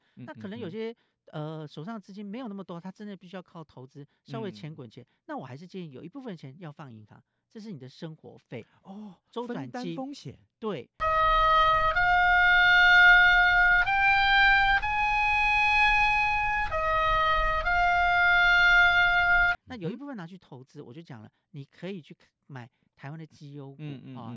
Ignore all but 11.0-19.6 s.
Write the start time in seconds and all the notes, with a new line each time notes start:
11.00 D#5
11.94 F5
13.85 G5
14.81 G#5
16.70 D#5
17.64 F5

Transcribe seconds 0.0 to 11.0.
嗯、那可能有些呃手上资金没有那么多，他真的必须要靠投资，稍微钱滚钱。嗯、那我还是建议有一部分钱要放银行，这是你的生活费哦，周转金风险对。